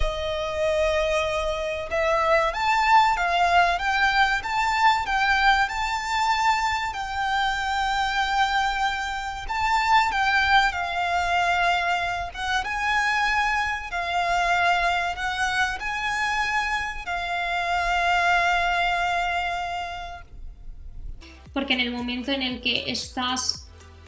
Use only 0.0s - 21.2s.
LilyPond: \new Staff \with { instrumentName = "violin" } { \time 4/4 \tempo 4 = 95 dis''2. e''4 | a''4 f''4 g''4 a''4 | g''4 a''2 g''4~ | g''2. a''4 |
g''4 f''2~ f''8 fis''8 | gis''2 f''2 | fis''4 gis''2 f''4~ | f''1 | }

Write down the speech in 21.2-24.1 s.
Porque en el momento en el que estás